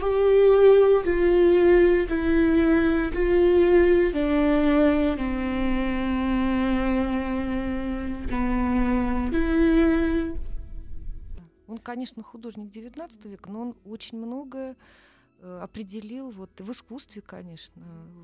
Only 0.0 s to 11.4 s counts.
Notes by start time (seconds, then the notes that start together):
0.00 G4
1.04 F4
2.08 E4
3.13 F4
4.13 D4
5.17 C4
8.29 B3
9.32 E4